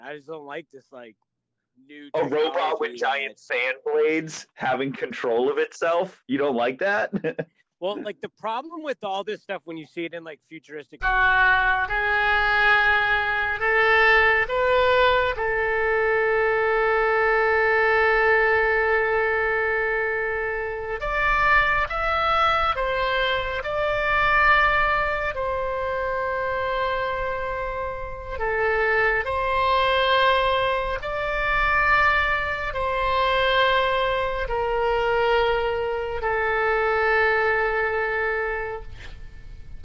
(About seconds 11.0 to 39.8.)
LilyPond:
\new Staff \with { instrumentName = "oboe" } { \time 4/4 \tempo 4 = 69 fis'4 gis'2 a'4 | b'4 a'2.~ | a'2.~ a'8 d''8~ | d''8 e''4 c''4 d''4.~ |
d''8 c''2.~ c''8 | a'4 c''2 d''4~ | d''4 c''2 ais'4~ | ais'4 a'2. | }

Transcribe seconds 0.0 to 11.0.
I just don't like this like new A robot technology with that- giant fan blades having control of itself. You don't like that? Well, like the problem with all this stuff when you see it in like futuristic